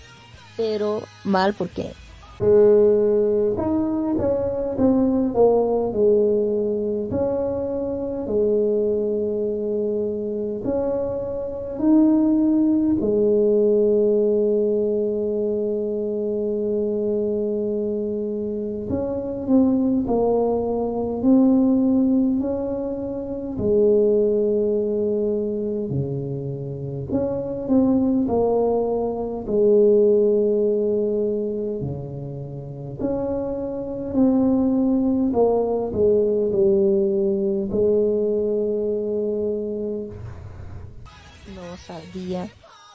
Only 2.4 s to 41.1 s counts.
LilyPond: \new Staff \with { instrumentName = "tuba" } { \time 4/4 \tempo 4 = 51 gis4 dis'8 cis'8 c'8 ais8 gis4 | cis'4 gis2 cis'4 | dis'4 gis2.~ | gis2 cis'8 c'8 ais4 |
c'4 cis'4 gis2 | cis4 cis'8 c'8 ais4 gis4~ | gis4 cis4 cis'4 c'4 | ais8 gis8 g4 gis2 | }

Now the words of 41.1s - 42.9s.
no sabía